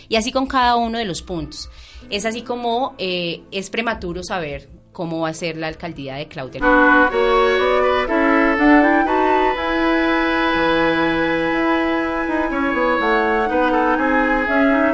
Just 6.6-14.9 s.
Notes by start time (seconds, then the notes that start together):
6.60 B3 D4 F#4 B4
7.09 A#3 F#4 C#5
7.57 B3 D5
7.82 B4
8.06 C#4 E4 A4 E5
8.57 D4 F#5
8.81 E4 G5
9.04 D#4 F#4 B4 A5
9.55 E4 G#5
10.55 E3
11.51 E4
12.28 D#4
12.50 C#4 C#5
12.73 B3
13.00 A3 F#5
13.46 B3 D#4 B4
13.72 A4
13.96 C4 G#4 G#5
14.46 C#4 E5
14.70 D#4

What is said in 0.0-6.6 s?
y así con cada uno de los puntos. Es así como eh, es prematuro saber cómo va a ser la alcaldía de Claudia